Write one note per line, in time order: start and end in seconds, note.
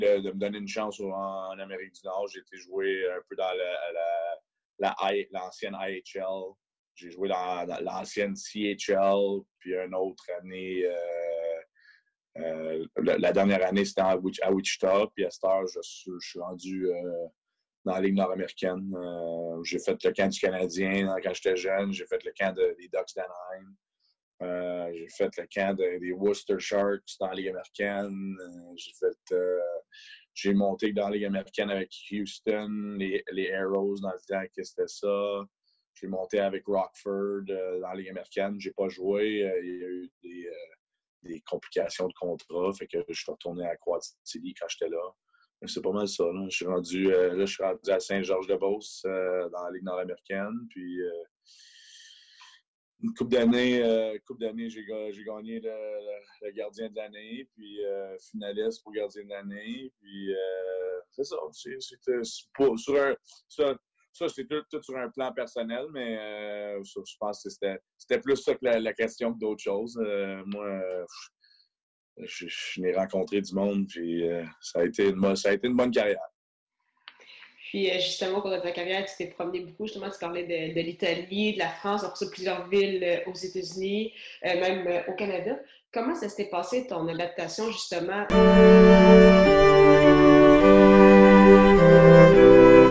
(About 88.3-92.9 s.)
88.30 89.46 F#3
88.30 89.44 A3
88.30 89.44 A4
88.30 90.60 D5
89.44 90.62 D3
89.44 91.75 D4
89.44 90.02 G4
90.03 90.60 F#4
90.60 91.77 G3
90.60 92.33 G4
90.60 91.75 B4
91.76 92.32 E3
91.76 92.91 G3
91.76 92.34 C5
92.32 92.90 C3
92.32 92.91 E4
92.32 92.91 B4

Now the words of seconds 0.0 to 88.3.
de, me donner une chance en, Amérique du Nord. J'ai été jouer un peu dans l'ancienne la, IHL. J'ai joué dans, l'ancienne CHL, puis une autre année euh, la, dernière année, c'était à, Wichita, puis à cette heure, je, suis rendu euh, dans la Ligue nord-américaine. Euh, j'ai fait le camp du Canadien quand j'étais jeune, j'ai fait le camp des Ducks d'Anaheim. j'ai fait le camp des Worcester Sharks dans la Ligue américaine. j'ai fait j'ai monté dans la Ligue américaine avec Houston, les, les Arrows dans le temps que c'était ça. J'ai monté avec Rockford dans la Ligue américaine. J'ai pas joué. il y a eu des, des complications de contrat. Fait que je suis retourné à City quand j'étais là. C'est pas mal ça. Là. Je suis rendu, euh, là, je suis rendu à Saint-Georges-de-Beauce euh, dans la Ligue nord-américaine. Puis euh, une coupe d'années, coupe j'ai, gagné le, gardien de l'année, puis finaliste pour gardien de l'année. Puis c'est ça. C'est, sur un, ça, c'est tout, sur un plan personnel, mais euh, je pense que c'était plus ça que la, question que d'autres choses. Euh, moi, euh, je, je, n'ai rencontré du monde, puis ça, a été une, ça a été une bonne carrière. Puis justement, pour ta carrière, tu t'es promené beaucoup. Justement, tu parlais de, de l'Italie, de la France, après ça, plusieurs villes aux États-Unis, même au Canada. Comment ça s'était passé, ton adaptation, justement,